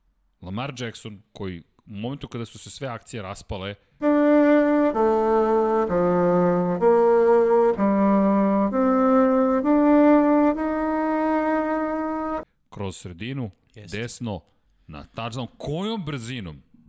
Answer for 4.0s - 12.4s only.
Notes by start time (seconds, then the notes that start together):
4.01 D4
4.93 A3
5.88 F3
6.79 A#3
7.77 G3
8.70 C4
9.62 D4
10.55 D#4